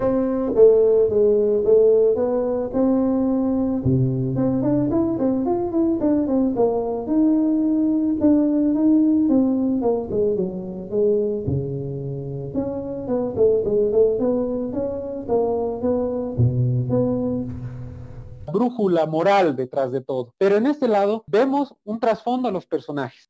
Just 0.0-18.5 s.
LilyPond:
\new Staff \with { instrumentName = "tuba" } { \time 4/4 \tempo 4 = 110 c'4 a4 gis4 a4 | b4 c'2 c4 | c'8 d'8 e'8 c'8 f'8 e'8 d'8 c'8 | ais4 dis'2 d'4 |
dis'4 c'4 ais8 gis8 fis4 | gis4 cis2 cis'4 | b8 a8 gis8 a8 b4 cis'4 | ais4 b4 b,4 b4 | }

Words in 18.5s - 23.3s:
brújula moral detrás de todo. Pero en este lado vemos un trasfondo a los personajes.